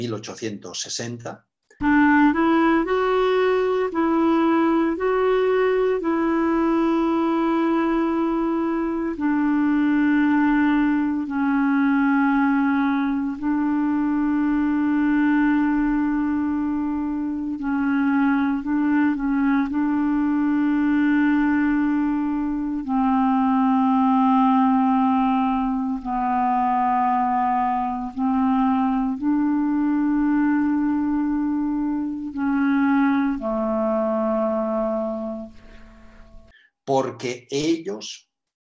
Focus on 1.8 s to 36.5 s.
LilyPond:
\new Staff \with { instrumentName = "clarinet" } { \time 4/4 \tempo 4 = 57 d'8 e'8 fis'4 e'4 fis'4 | e'2. d'4~ | d'4 cis'2 d'4~ | d'2. cis'4 |
d'8 cis'8 d'2. | c'2. b4~ | b4 c'4 d'2~ | d'4 cis'4 a2 | }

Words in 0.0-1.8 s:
1860